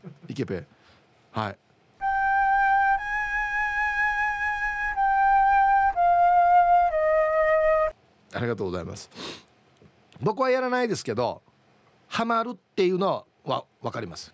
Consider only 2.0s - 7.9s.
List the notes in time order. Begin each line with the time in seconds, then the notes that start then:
2.00 G5
2.97 G#5
4.95 G5
5.94 F5
6.90 D#5